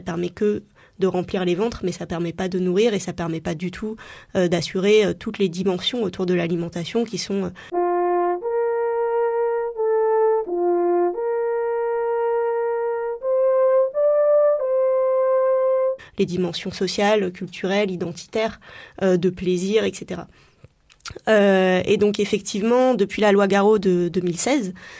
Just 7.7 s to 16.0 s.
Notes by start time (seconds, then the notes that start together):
7.72 F4
8.41 A#4
9.75 A4
10.46 F4
11.14 A#4
13.21 C5
13.93 D5
14.59 C5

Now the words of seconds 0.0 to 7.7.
permet que de remplir les ventres, mais ça permet pas de nourrir et ça permet pas du tout euh, d'assurer toutes les dimensions autour de l'alimentation qui sont